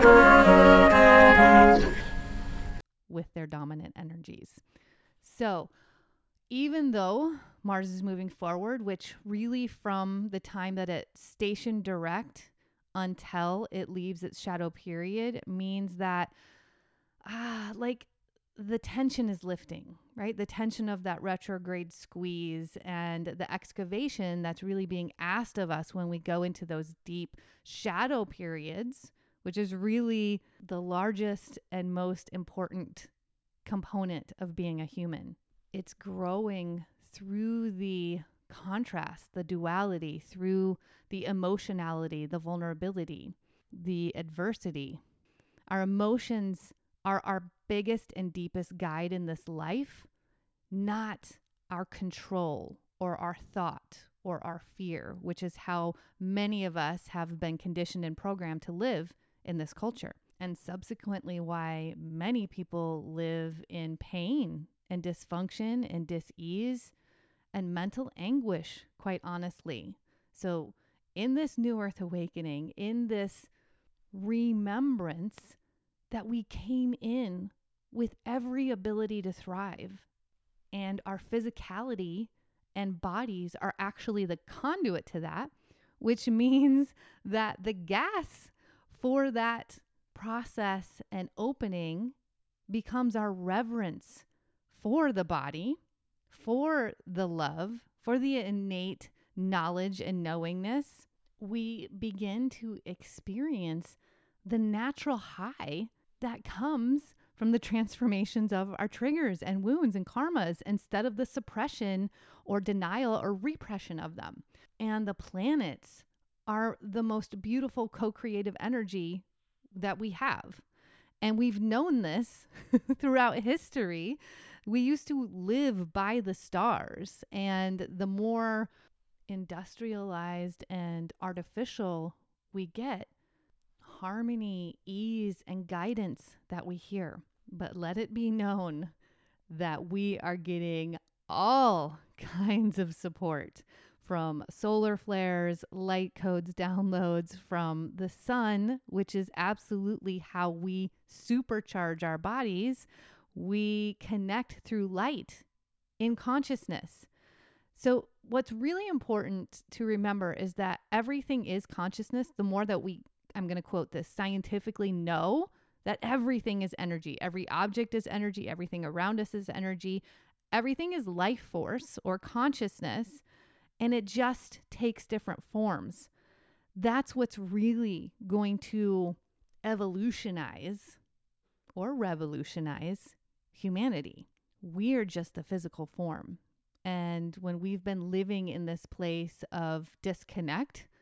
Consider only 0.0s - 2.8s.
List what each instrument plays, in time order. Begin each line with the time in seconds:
0.00 bassoon A#3, cello C#4, oboe F4, flute C#5
0.22 bassoon G#3
0.42 bassoon F#3, oboe A#4, flute D#5
0.89 bassoon G#3, cello C4, oboe G#4
1.35 bassoon C#3, cello G#3, flute F5